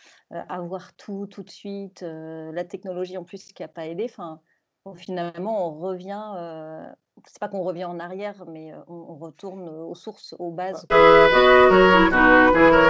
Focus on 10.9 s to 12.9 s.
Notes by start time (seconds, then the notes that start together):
10.90 E3 G#4 B4 E5
11.30 B3 F#4 D#5
11.69 F#3 A#4 C#5
11.92 E4
12.10 B2 D#4 F#4 B4
12.53 E3 E4 G#4
12.71 A#4 C#5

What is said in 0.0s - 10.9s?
avoir tout tout de suite, la technologie en plus qui n'a pas aidé. Enfin, finalement, on revient c'est pas qu'on revient en arrière, mais euh, on, retourne aux sources, aux bases.